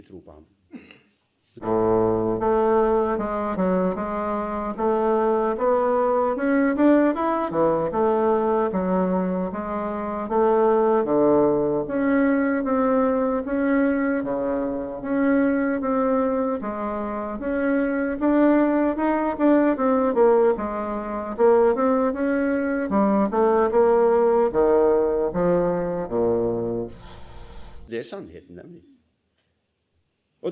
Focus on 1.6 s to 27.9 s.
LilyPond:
\new Staff \with { instrumentName = "bassoon" } { \time 4/4 \tempo 4 = 76 a,4 a4 gis8 fis8 gis4 | a4 b4 cis'8 d'8 e'8 e8 | a4 fis4 gis4 a4 | d4 cis'4 c'4 cis'4 |
cis4 cis'4 c'4 gis4 | cis'4 d'4 dis'8 d'8 c'8 ais8 | gis4 ais8 c'8 cis'4 g8 a8 | ais4 dis4 f4 ais,4 | }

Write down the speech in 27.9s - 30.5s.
det er sannheten, nemlig. Og